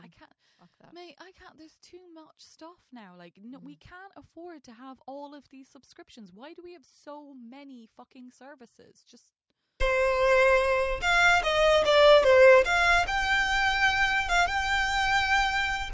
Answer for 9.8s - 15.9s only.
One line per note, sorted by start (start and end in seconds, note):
9.80 11.00 C5
11.01 11.42 F5
11.43 11.84 D#5
11.85 12.23 D5
12.23 12.64 C5
12.64 13.05 F5
13.07 14.28 G5
14.28 14.47 F5
14.47 15.89 G5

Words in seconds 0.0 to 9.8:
I can't Fuck that. Mate, I can't. There's too much stuff now. Like, no, Mm. we can't afford to have all of these subscriptions. Why do we have so many fucking services? Just